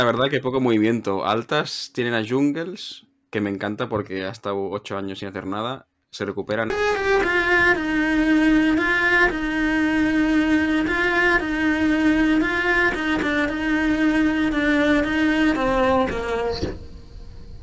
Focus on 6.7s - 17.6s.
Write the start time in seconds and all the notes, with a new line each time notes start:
6.70 G#4
6.95 G4
7.23 F4
7.75 D#4
8.77 F4
9.29 D#4
10.87 F4
11.40 D#4
12.41 F4
12.94 D#4
13.22 D4
13.48 D#4
14.52 D4
15.04 D#4
15.55 C4
16.10 A#3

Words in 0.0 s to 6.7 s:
verdad que poco movimiento. Altas tienen a Jungles, que me encanta porque ha estado ocho años sin hacer nada. Se recuperan